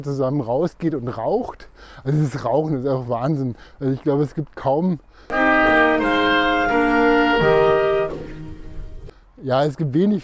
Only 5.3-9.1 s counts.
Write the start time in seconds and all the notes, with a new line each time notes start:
5.30 C4 D#4 G4 D#5
5.67 A#3
5.98 G#3 C5 F5
6.69 A#3 D4 A#4
7.39 D#3 G4 D#5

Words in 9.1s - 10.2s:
ja, es gibt wenig